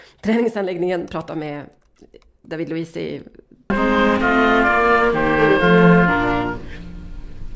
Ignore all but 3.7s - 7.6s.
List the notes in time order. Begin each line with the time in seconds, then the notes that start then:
3.70 G#3 C4 D#4 C5
4.20 A3 F4 D#5
4.62 A#3 D5
5.13 D#3 G4 C5
5.38 A3
5.47 G3
5.59 F3 A3 F4
6.06 A#2 D4 A#4